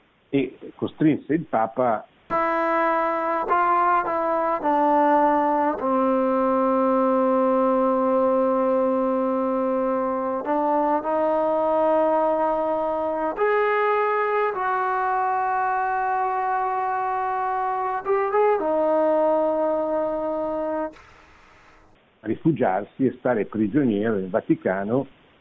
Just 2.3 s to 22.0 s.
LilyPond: \new Staff \with { instrumentName = "trombone" } { \time 4/4 \tempo 4 = 103 e'2 f'4 e'4 | d'2 c'2~ | c'1~ | c'2 d'4 dis'4~ |
dis'2. gis'4~ | gis'4 fis'2.~ | fis'2. g'8 gis'8 | dis'1 | }